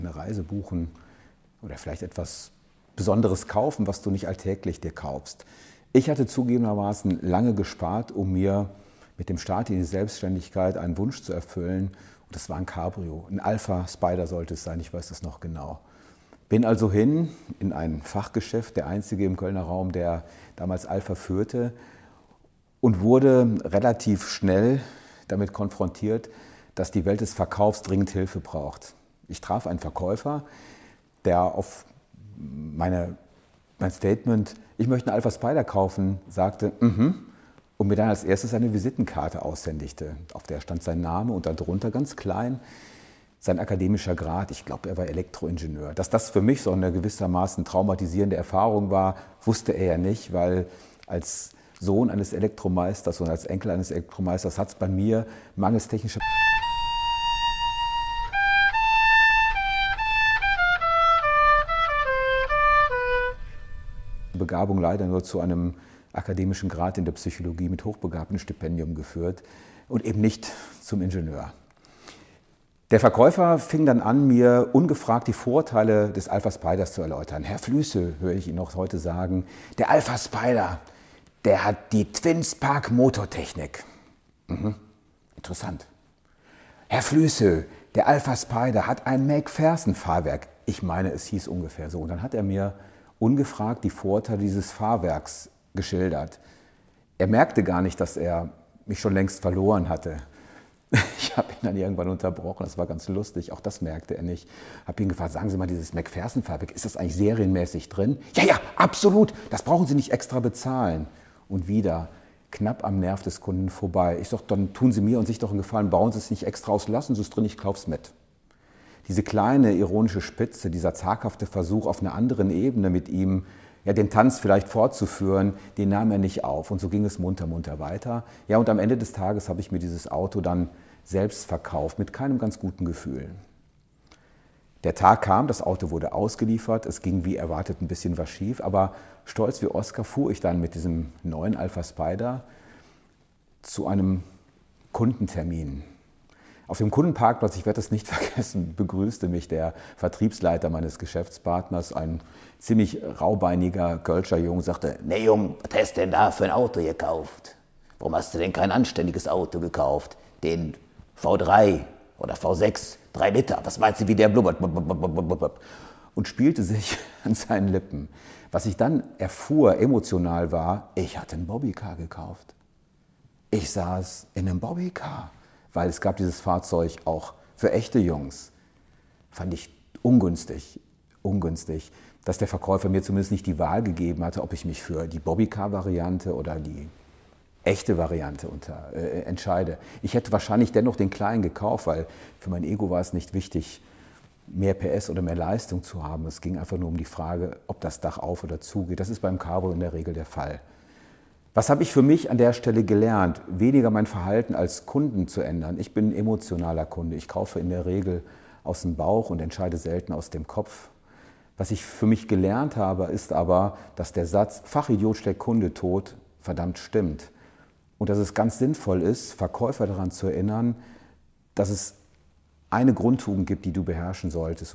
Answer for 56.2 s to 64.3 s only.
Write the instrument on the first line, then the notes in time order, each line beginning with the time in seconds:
oboe
56.20 A5
56.61 A#5
58.32 G5
58.72 A5
59.54 G5
59.97 A5
60.41 G5
60.57 F5
60.80 E5
61.22 D5
61.67 E5
61.87 D5
62.05 C5
62.48 D5
62.90 B4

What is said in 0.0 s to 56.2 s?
eine Reise buchen oder vielleicht etwas Besonderes kaufen, was du nicht alltäglich dir kaufst. Ich hatte zugegebenermaßen lange gespart, um mir mit dem Start in die Selbstständigkeit einen Wunsch zu erfüllen. Und das war ein Cabrio. Ein Alpha Spider sollte es sein, ich weiß das noch genau. Bin also hin in ein Fachgeschäft, der einzige im Kölner Raum, der damals Alpha führte und wurde relativ schnell damit konfrontiert, dass die Welt des Verkaufs dringend Hilfe braucht. Ich traf einen Verkäufer, der auf meine, mein Statement, ich möchte einen Alpha Spider kaufen, sagte, mhm, und mir dann als erstes eine Visitenkarte aushändigte. Auf der stand sein Name und darunter ganz klein sein akademischer Grad, ich glaube, er war Elektroingenieur. Dass das für mich so eine gewissermaßen traumatisierende Erfahrung war, wusste er ja nicht, weil als Sohn eines Elektromeisters und als Enkel eines Elektromeisters hat es bei mir mangels technischer